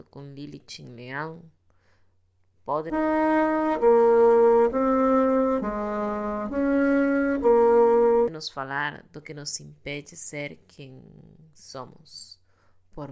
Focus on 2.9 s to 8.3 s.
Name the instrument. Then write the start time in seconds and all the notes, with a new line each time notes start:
bassoon
2.90 D#4
3.80 A#3
4.71 C4
5.61 G#3
6.49 C#4
7.41 A#3